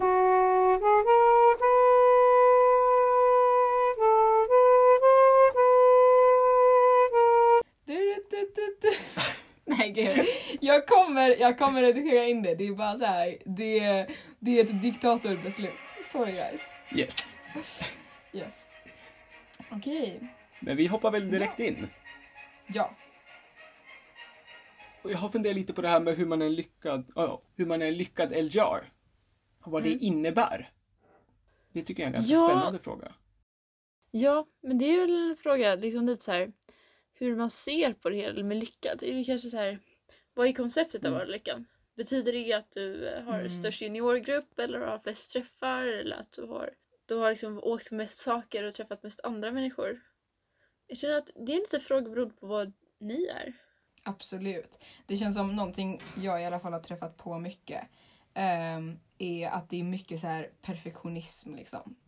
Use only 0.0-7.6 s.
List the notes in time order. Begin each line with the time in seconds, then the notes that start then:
0.00 F#4
0.79 G#4
1.03 A#4
1.59 B4
3.95 A4
4.47 B4
4.99 C5
5.54 B4
7.10 A#4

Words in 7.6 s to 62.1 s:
Du, du, du. Nej gud, jag kommer, jag kommer redigera in det. Det är bara så här, det, det är ett diktatorbeslut. Sorry guys. Yes. Yes. Okej, Men vi hoppar väl direkt in. ja. Jag har funderat lite på det här med hur man är en lyckad, hur man är en lyckad LJR. Och vad det Mm. innebär. Det tycker jag är en ganska Ja. spännande fråga. Ja, men det är väl en fråga liksom lite så här hur man ser på det hela med lyckad. Det är ju kanske så här, vad är konceptet av Mm. att vara lyckad? Betyder det att du har Mm. störst juniorgrupp eller har flest träffar eller att du har, du har liksom åkt på mest saker och träffat mest andra människor? Jag känner att det är lite fråga beroende på vad ni är. Absolut. Det känns som någonting jag i alla fall har träffat på mycket. ehm, är att det är mycket så här perfektionism liksom.